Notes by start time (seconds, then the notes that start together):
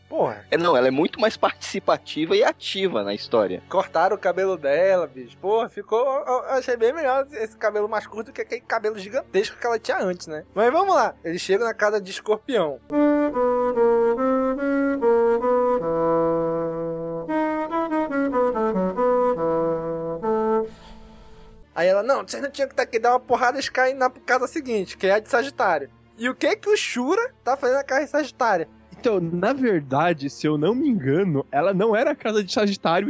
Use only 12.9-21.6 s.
12.90 D4
13.32 B3
13.74 A#3
14.16 C4
14.55 C#4
15.00 A#3
15.39 B3
15.79 E3
17.27 D#4
17.69 E4
17.89 D#4
18.09 C#4
18.31 B3
18.53 A3
18.73 F#3
18.94 B3
19.35 E3
20.21 A3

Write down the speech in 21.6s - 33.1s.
Aí ela, não, vocês não tinham que estar aqui, dar uma porrada e cair na casa seguinte, que é a de Sagitário. E o que que o Shura tá fazendo na casa de Sagitário? Então, na verdade, se eu não me engano, ela não era a casa de Sagitário